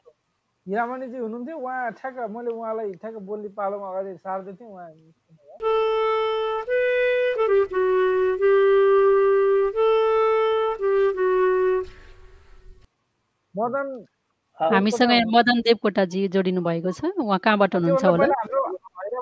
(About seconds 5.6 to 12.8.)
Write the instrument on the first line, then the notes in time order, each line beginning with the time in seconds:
clarinet
5.60 A4
6.67 B4
7.36 A4
7.47 G4
7.70 F#4
8.38 G4
9.73 A4
10.79 G4
11.14 F#4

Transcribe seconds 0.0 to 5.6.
हिरामणिजी हुनुहुन्थ्यो। उहाँ ठ्याक्क मैले उहाँलाई ठ्याक्क बोली पालोमा अगाडि सार्दै थिएँ। उहाँ।